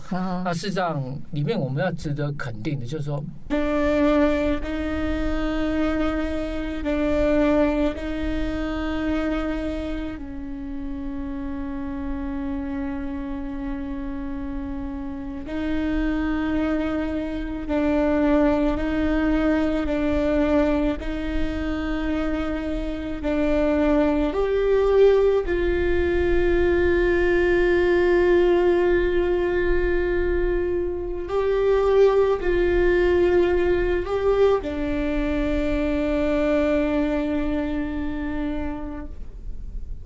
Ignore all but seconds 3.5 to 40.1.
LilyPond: \new Staff \with { instrumentName = "viola" } { \time 4/4 \tempo 4 = 54 d'4 dis'2 d'4 | dis'2 cis'2~ | cis'2~ cis'8. dis'4~ dis'16~ | dis'8. d'4 dis'4 d'4 dis'16~ |
dis'4.~ dis'16 d'4 g'4 f'16~ | f'1~ | f'4 g'4 f'4. g'8 | d'1 | }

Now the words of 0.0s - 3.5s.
那事实上，里面我们要值得肯定的就是说。